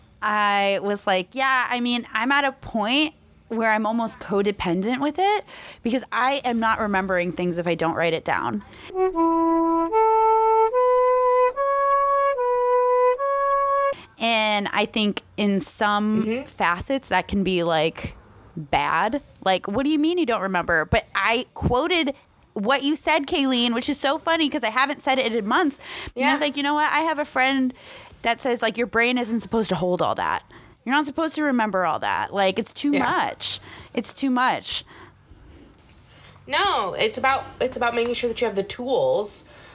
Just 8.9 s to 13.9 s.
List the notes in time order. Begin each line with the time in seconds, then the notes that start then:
8.90 F#4
9.11 E4
9.89 A4
10.71 B4
11.54 C#5
12.34 B4
13.15 C#5